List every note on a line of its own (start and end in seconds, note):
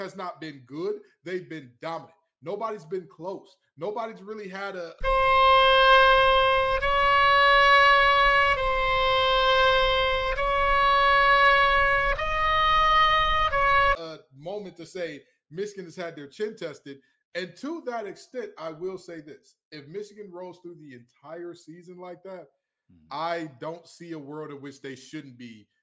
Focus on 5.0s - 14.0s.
5.03 6.81 C5
6.81 8.56 C#5
8.56 10.35 C5
10.36 12.15 C#5
12.17 13.51 D#5
13.51 13.95 C#5